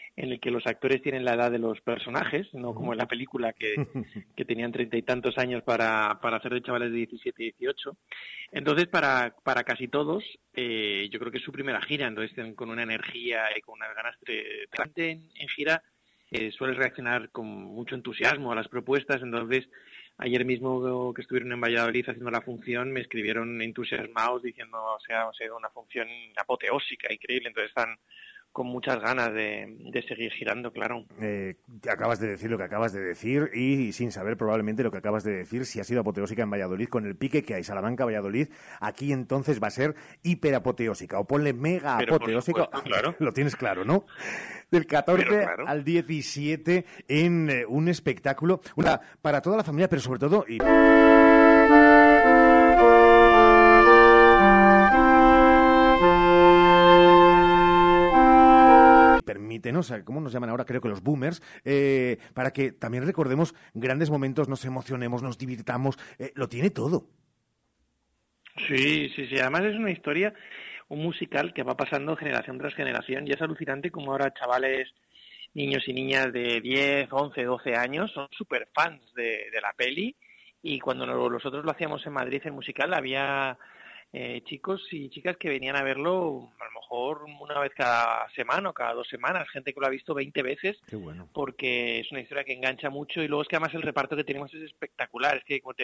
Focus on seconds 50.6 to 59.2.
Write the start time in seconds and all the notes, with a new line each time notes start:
50.60 C#4 E4 A4 E5
51.67 D4 F5
52.22 C4 E4
52.73 A#3 F4 D5
53.31 A3
53.83 A#3 G5
54.38 G3
54.89 C4 E4 C5
55.99 F3 F4 A5
58.10 C4 E4 G5
58.67 A#4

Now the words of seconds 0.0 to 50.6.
en el que los actores tienen la edad de los personajes, no como en la película que, que tenían treinta y tantos años para, para hacer de chavales de 17 y 18. Entonces, para, para casi todos, eh, yo creo que es su primera gira, entonces con una energía y con unas ganas de... En, en gira eh, suele reaccionar con mucho entusiasmo a las propuestas, entonces ayer mismo que estuvieron en Valladolid haciendo la función me escribieron entusiasmados diciendo, o sea, ha sido una función apoteósica, increíble, entonces están con muchas ganas de, de seguir girando, claro. Eh, acabas de decir lo que acabas de decir y, sin saber probablemente lo que acabas de decir, si ha sido apoteósica en Valladolid con el pique que hay Salamanca-Valladolid, aquí entonces va a ser hiperapoteósica o ponle mega supuesto, claro. Lo tienes claro, ¿no? Del 14 Pero claro. al 17 en eh, un espectáculo una, para toda la familia, pero sobre todo, y